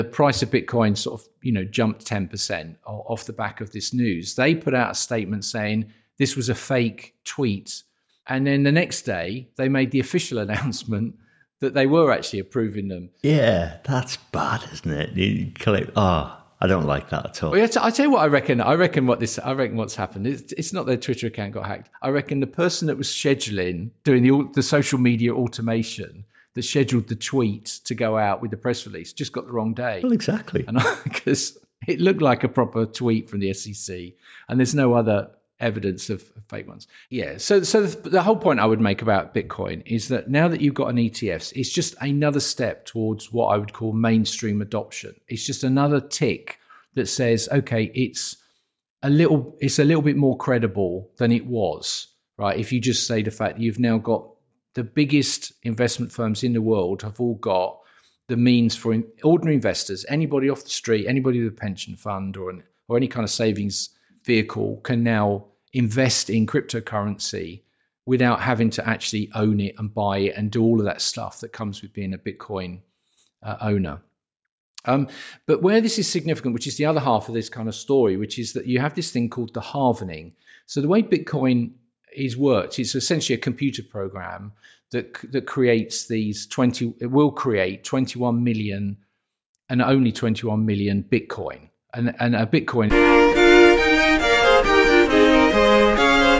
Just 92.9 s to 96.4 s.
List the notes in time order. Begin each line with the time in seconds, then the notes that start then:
92.90 A#3 D4 F4 A#4
93.33 D4 F4 A#4 F5
93.76 D#4 G5
93.97 D#5
94.18 A#3 A#4 D5 F5
94.43 G#4 C5
94.64 D#4 G4 A#4 G5
94.87 D4 F4
95.06 C4 D#4 G#4 D#5
95.32 A#4
95.52 G#3 G#4 C5
95.96 C#4 C#5 F5
96.20 C5